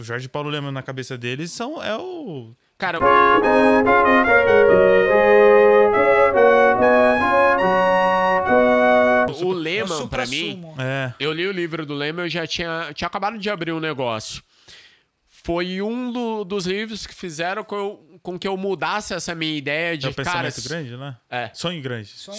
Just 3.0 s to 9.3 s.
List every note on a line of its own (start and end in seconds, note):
3.00 3.38 C#4
3.00 3.41 F4
3.00 4.24 G#4
3.00 3.42 C#5
3.42 3.85 C4
3.42 3.84 D#4
3.42 3.84 G#5
3.85 4.05 C#4
3.85 4.27 F4
3.85 4.04 F5
4.04 4.26 C4
4.04 4.24 D#5
4.24 4.47 A#3
4.24 5.09 A#4
4.24 5.05 C#5
4.24 4.45 F5
4.46 4.68 G#3
4.46 4.67 F#5
4.68 5.09 F#3
4.68 5.92 D#5
5.05 5.93 G#3
5.05 6.33 G#4
5.05 5.89 C5
5.92 6.34 C#4
5.92 6.75 C#5
5.92 6.34 E5
6.33 6.76 A#3
6.33 7.17 F#4
6.33 6.77 F#5
6.75 7.20 B3
6.75 7.17 D#5
6.75 7.57 G#5
7.20 7.61 C#4
7.20 7.61 F4
7.20 8.46 C#5
7.57 8.45 F#3
7.57 9.28 F#4
7.57 8.41 A#5
8.44 9.28 B3
8.44 9.28 D#5
8.44 9.28 F#5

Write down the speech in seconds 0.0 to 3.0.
Jorge Paulo Lemos na cabeça deles são, é o. Cara,